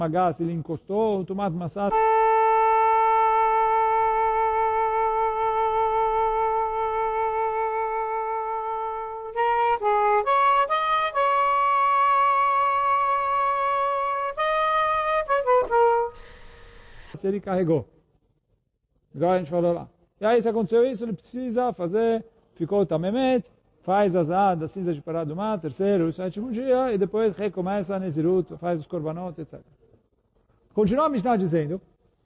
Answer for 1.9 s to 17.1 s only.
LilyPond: \new Staff \with { instrumentName = "saxophone" } { \time 4/4 \tempo 4 = 135 a'1~ | a'1~ | a'1~ | a'1~ |
a'8. ais'4 gis'4 cis''4 dis''16~ | dis''8. cis''2.~ cis''16~ | cis''1 | dis''2 cis''8 b'8 ais'4 | }